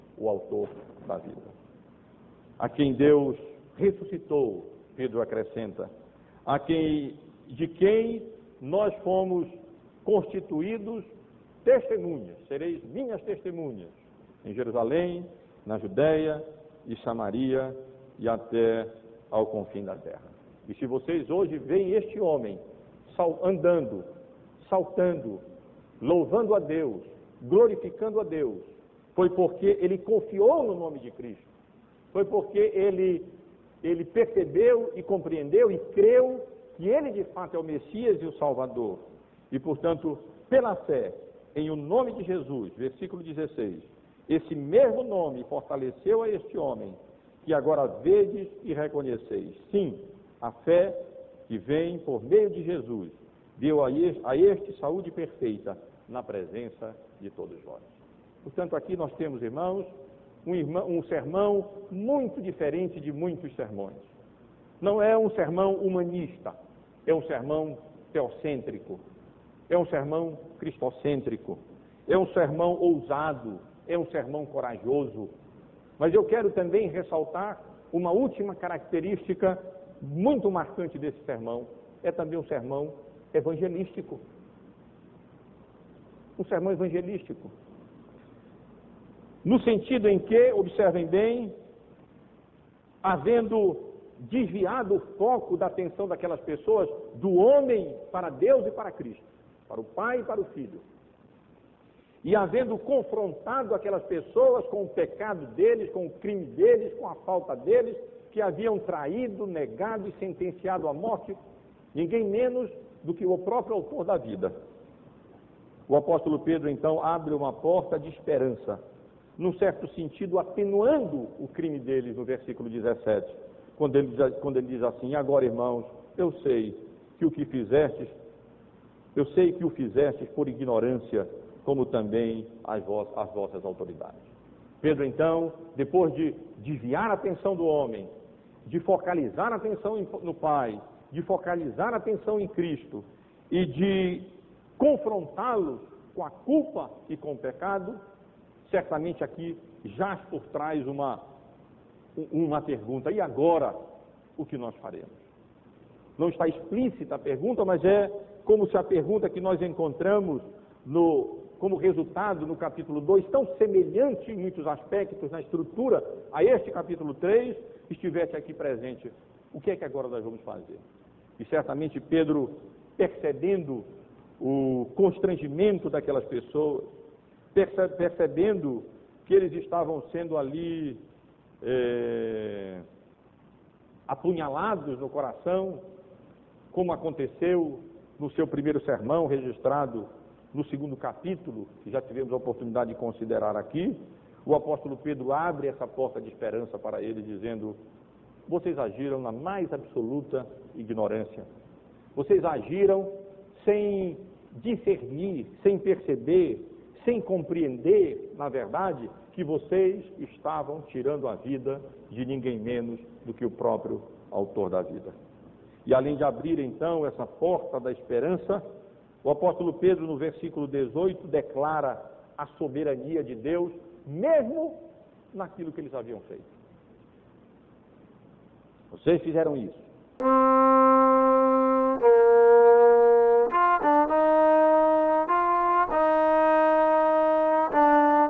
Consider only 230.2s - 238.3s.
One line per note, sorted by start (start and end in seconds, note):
230.20 232.00 C4
232.00 233.50 A#3
233.50 233.80 F4
233.82 234.08 D4
234.08 235.27 D#4
235.27 235.87 F4
235.91 237.71 D#4
237.71 238.30 D4